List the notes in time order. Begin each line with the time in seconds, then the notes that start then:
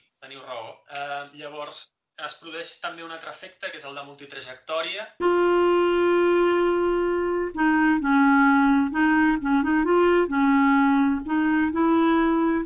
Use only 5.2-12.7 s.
5.20 F4
7.54 D#4
7.99 C#4
8.91 D#4
9.41 C#4
9.62 D#4
9.84 F4
10.27 C#4
11.25 D#4
11.72 E4